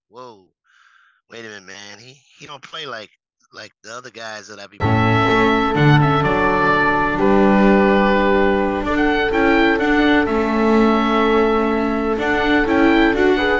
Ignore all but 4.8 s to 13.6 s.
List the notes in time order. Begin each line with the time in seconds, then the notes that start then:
4.80 A2 C#4 A4 E5
5.28 A3
5.74 D3 D4 F#5
6.01 C#4 E5
6.22 F#3 D4 D5
7.17 G3 G4 B4
8.82 D4 A4 D5
8.96 F#5
9.31 C#4 E4 G5
9.78 D4 F#5
10.26 A3 C#4 E5
12.17 D4 F#5
12.65 C#4 E4 G5
13.13 D4 F#4 F#5
13.37 G#4 B4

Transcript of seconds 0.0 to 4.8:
whoa, wait a minute, man. He he don't play like like the other guys that I be